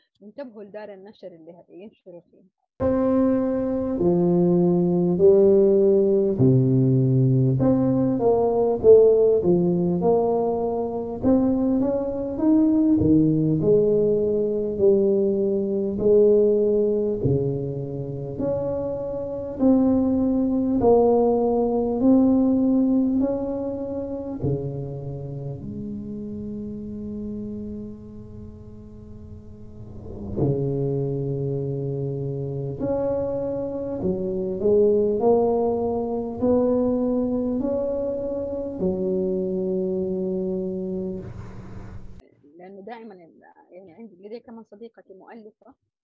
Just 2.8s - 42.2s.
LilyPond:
\new Staff \with { instrumentName = "tuba" } { \time 4/4 \tempo 4 = 50 c'4 f4 g4 c4 | c'8 ais8 a8 f8 ais4 c'8 cis'8 | dis'8 dis8 gis4 g4 gis4 | cis4 cis'4 c'4 ais4 |
c'4 cis'4 cis4 gis4~ | gis2. cis4~ | cis4 cis'4 fis8 gis8 ais4 | b4 cis'4 fis2 | }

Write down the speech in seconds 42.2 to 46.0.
لأنه دائما يعني عندي لدي كمان صديقتي مؤلفة